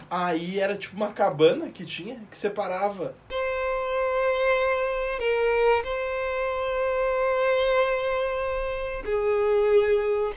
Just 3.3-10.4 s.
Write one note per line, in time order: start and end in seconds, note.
3.30 5.19 C5
5.19 5.83 A#4
5.84 9.03 C5
9.05 10.33 G#4